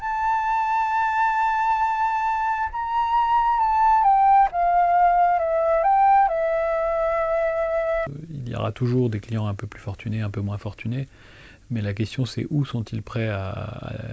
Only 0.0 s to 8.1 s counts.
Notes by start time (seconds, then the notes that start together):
0.00 A5
2.72 A#5
3.59 A5
4.03 G5
4.51 F5
5.39 E5
5.83 G5
6.28 E5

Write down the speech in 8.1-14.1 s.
il y aura toujours des clients un peu plus fortunés, un peu moins fortunés, mais la question c'est où sont-ils prêts à,